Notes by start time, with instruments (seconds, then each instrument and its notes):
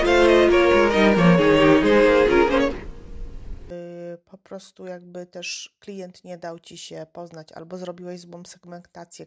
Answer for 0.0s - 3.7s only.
0.00 cello A3, viola F4, violin C5 F5
0.27 violin D#5
0.48 cello A#3, violin A#4 C#5
0.73 cello G#3
0.90 cello G3, viola D#4, violin D#5
1.15 cello F3, viola A#3, violin C#5
1.37 cello D#3, viola D#4, violin G#4
1.58 violin G4
1.81 cello G#3, violin G#4 C5
2.04 cello A#3
2.26 cello C#4, viola F4, violin A#4
2.47 cello A#3, viola C#4, violin C5
2.59 violin C#5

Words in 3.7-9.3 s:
y, po prostu jakby też klient nie dał ci się poznać, albo zrobiłeś złą segmentację